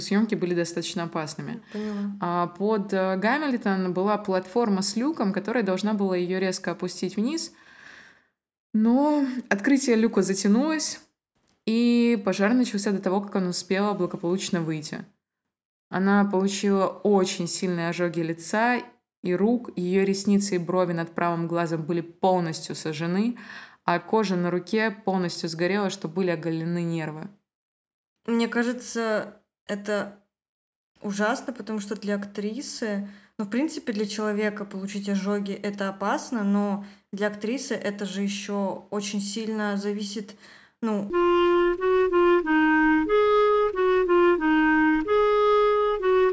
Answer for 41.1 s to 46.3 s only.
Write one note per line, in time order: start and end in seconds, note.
41.10 41.75 F4
41.78 42.09 F#4
42.09 42.42 F4
42.43 43.06 D#4
43.06 43.71 G#4
43.73 44.05 F#4
44.05 44.37 F4
44.37 45.02 D#4
45.05 45.99 G#4
45.99 46.32 F#4